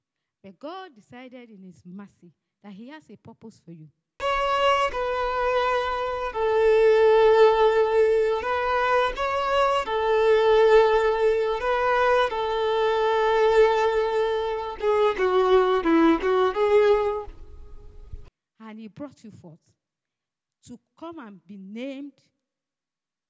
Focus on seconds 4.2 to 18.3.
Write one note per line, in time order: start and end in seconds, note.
4.20 4.91 C#5
4.92 6.32 B4
6.32 8.42 A4
8.42 9.12 B4
9.16 9.85 C#5
9.85 11.60 A4
11.60 12.29 B4
12.29 14.76 A4
14.80 15.15 G#4
15.18 15.83 F#4
15.83 16.19 E4
16.22 16.54 F#4
16.54 17.24 G#4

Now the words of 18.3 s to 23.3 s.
and He brought you forth to come and be named